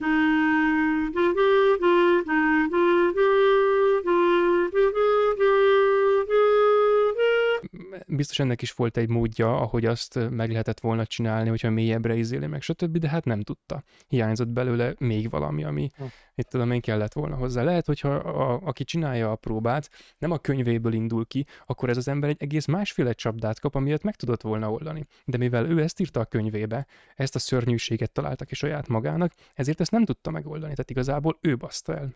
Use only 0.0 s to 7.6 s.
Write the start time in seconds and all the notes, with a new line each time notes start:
0.00 D#4
1.13 F4
1.34 G4
1.78 F4
2.24 D#4
2.69 F4
3.13 G4
4.03 F4
4.72 G4
4.91 G#4
5.36 G4
6.26 G#4
7.15 A#4